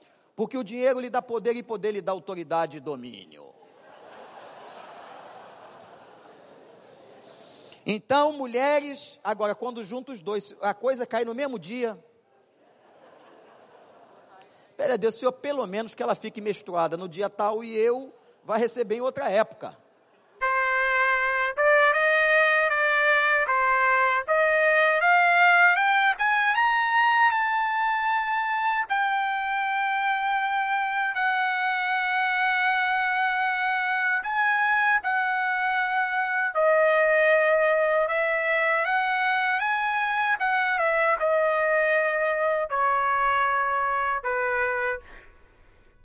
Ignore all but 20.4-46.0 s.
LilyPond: \new Staff \with { instrumentName = "trumpet" } { \time 4/4 \tempo 4 = 78 c''4. d''8 dis''4 d''4 | c''4 dis''4 f''4 g''8 gis''8 | ais''4 a''2 g''4~ | g''2 fis''2~ |
fis''2 gis''4 fis''4~ | fis''4 dis''2 e''4 | fis''4 gis''4 fis''8 e''8 dis''4~ | dis''4 cis''2 b'4 | }